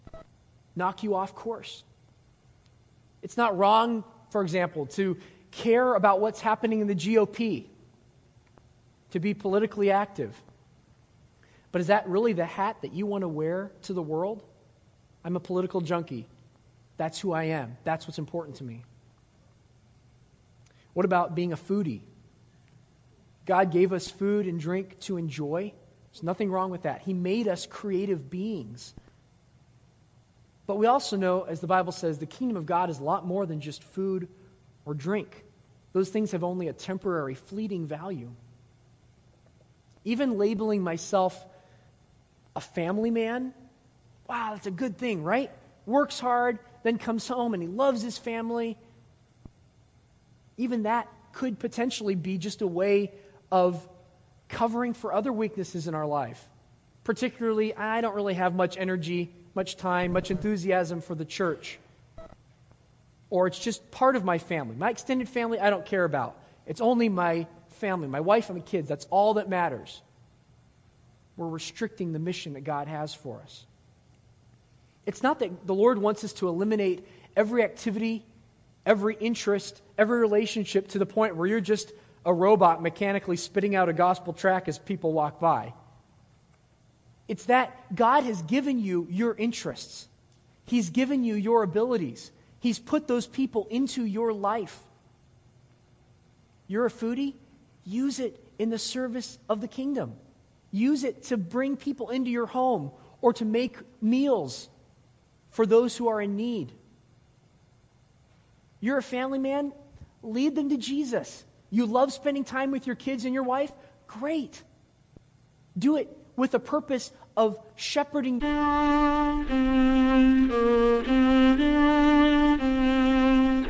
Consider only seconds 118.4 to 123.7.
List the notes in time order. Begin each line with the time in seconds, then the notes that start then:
118.40 D4
119.48 C4
120.50 A#3
121.07 C4
121.58 D4
122.58 C4